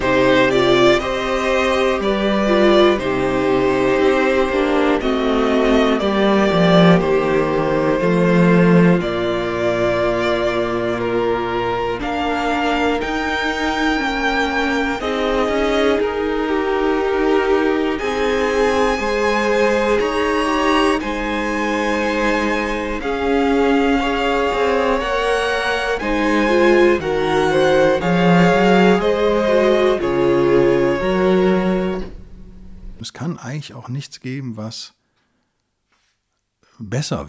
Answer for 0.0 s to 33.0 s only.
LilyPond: <<
  \new Staff \with { instrumentName = "violin" } { \time 4/4 \tempo 4 = 60 c''8 d''8 dis''4 d''4 c''4~ | c''4 dis''4 d''4 c''4~ | c''4 d''2 ais'4 | f''4 g''2 dis''4 |
ais'2 gis''2 | ais''4 gis''2 f''4~ | f''4 fis''4 gis''4 fis''4 | f''4 dis''4 cis''2 | }
  \new Staff \with { instrumentName = "violin" } { \time 4/4 g'4 c''4 b'4 g'4~ | g'4 fis'4 g'2 | f'1 | ais'2. gis'4~ |
gis'8 g'4. gis'4 c''4 | cis''4 c''2 gis'4 | cis''2 c''4 ais'8 c''8 | cis''4 c''4 gis'4 ais'4 | }
  \new Staff \with { instrumentName = "viola" } { \time 4/4 dis'8 f'8 g'4. f'8 dis'4~ | dis'8 d'8 c'4 ais2 | a4 ais2. | d'4 dis'4 cis'4 dis'4~ |
dis'2. gis'4~ | gis'8 g'8 dis'2 cis'4 | gis'4 ais'4 dis'8 f'8 fis'4 | gis'4. fis'8 f'4 fis'4 | }
  \new Staff \with { instrumentName = "cello" } { \time 4/4 c4 c'4 g4 c4 | c'8 ais8 a4 g8 f8 dis4 | f4 ais,2. | ais4 dis'4 ais4 c'8 cis'8 |
dis'2 c'4 gis4 | dis'4 gis2 cis'4~ | cis'8 c'8 ais4 gis4 dis4 | f8 fis8 gis4 cis4 fis4 | }
>>